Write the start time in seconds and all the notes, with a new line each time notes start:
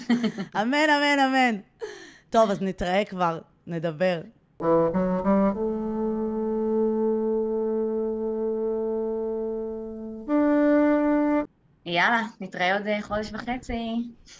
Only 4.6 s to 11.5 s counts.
4.60 E3
4.92 F#3
5.23 G3
5.52 A3
10.26 D4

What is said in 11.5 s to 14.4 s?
יאללה, נתראה עוד אה, חודש וחצי.